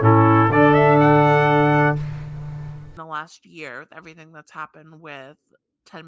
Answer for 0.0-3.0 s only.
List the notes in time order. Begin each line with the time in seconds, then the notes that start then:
0.00 A2 C#4 E4 A4
0.48 D3 D4 A4 D5
0.73 E5
1.00 F#5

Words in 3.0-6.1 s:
the last year with everything that's happened with 10